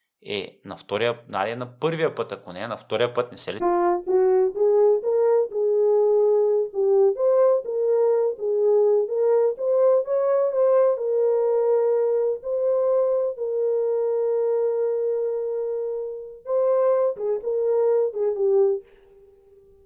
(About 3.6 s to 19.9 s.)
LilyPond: \new Staff \with { instrumentName = "horn" } { \time 4/4 \tempo 4 = 126 f'4 fis'4 gis'4 ais'4 | gis'2~ gis'8 g'4 c''8~ | c''8 ais'4. gis'4. ais'8~ | ais'8 c''4 cis''4 c''4 ais'8~ |
ais'2~ ais'8 c''4.~ | c''8 ais'2.~ ais'8~ | ais'2. c''4~ | c''8 gis'8 ais'4. gis'8 g'4 | }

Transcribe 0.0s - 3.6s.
Е, на втория, нали, на първия път, ако не, на втория път не се ли